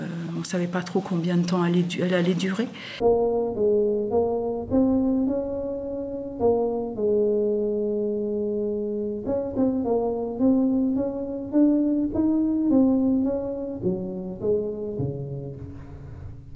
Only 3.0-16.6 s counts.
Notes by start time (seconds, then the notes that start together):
3.00 A#3
3.55 G#3
4.10 A#3
4.70 C4
5.26 C#4
6.39 A#3
6.96 G#3
9.26 C#4
9.56 C4
9.84 A#3
10.39 C4
10.96 C#4
11.52 D4
12.14 D#4
12.70 C4
13.24 C#4
13.83 F#3
14.40 G#3
14.98 C#3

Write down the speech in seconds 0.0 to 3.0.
on ne savait pas trop combien de temps elle, elle, allait durer.